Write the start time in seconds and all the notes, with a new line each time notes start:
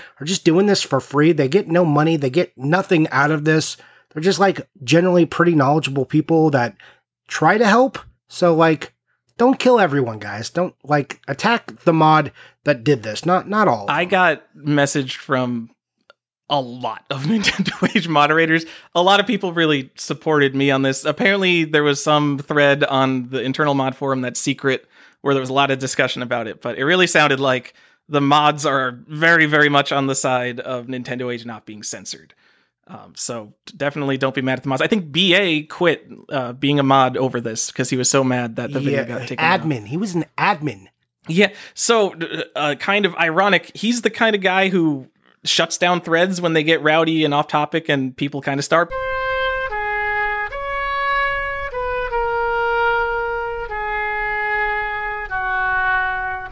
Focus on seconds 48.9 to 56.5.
48.90 C5
49.70 G#4
50.51 C#5
51.72 B4
52.10 A#4
53.69 G#4
55.29 F#4